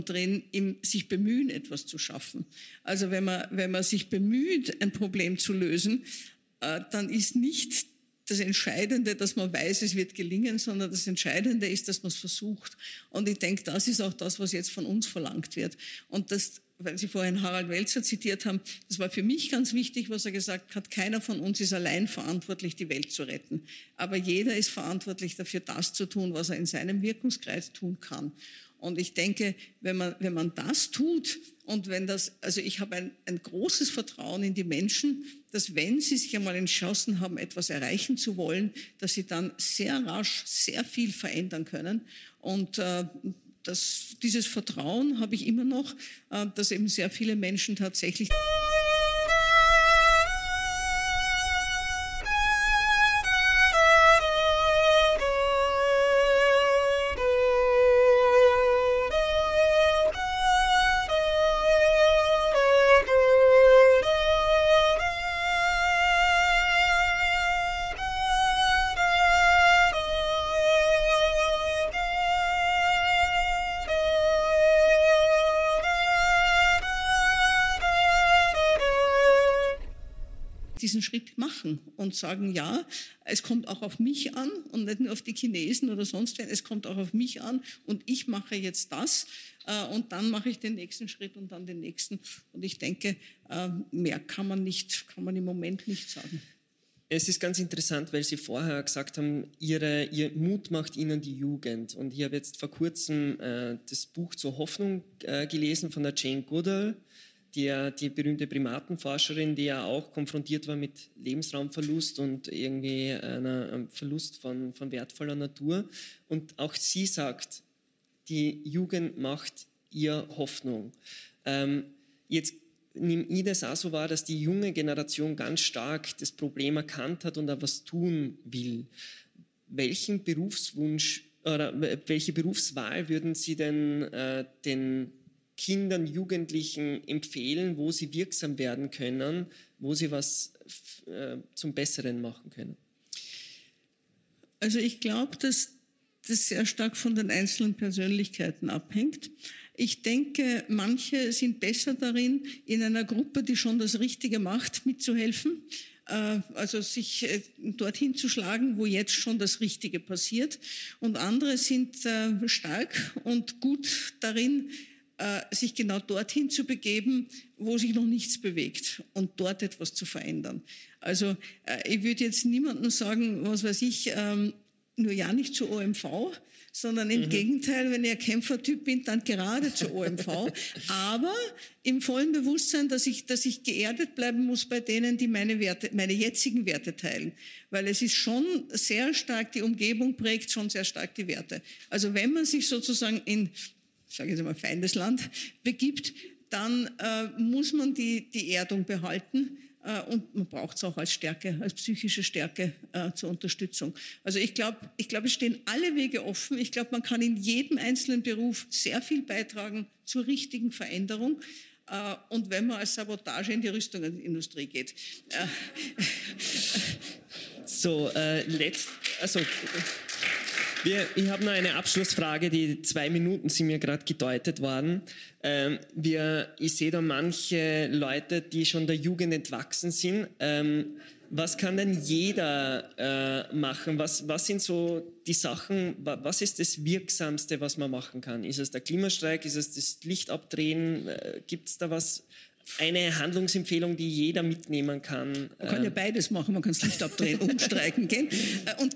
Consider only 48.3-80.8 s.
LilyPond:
\new Staff \with { instrumentName = "violin" } { \time 4/4 \tempo 4 = 61 dis''4 e''4 fis''2 | gis''4 fis''8 e''8 dis''4 cis''4~ | cis''4 b'2 dis''4 | fis''4 dis''4. cis''8 c''4 |
dis''4 f''2. | fis''4 f''4 dis''2 | f''2 dis''2 | f''4 fis''4 f''8. dis''16 cis''4 | }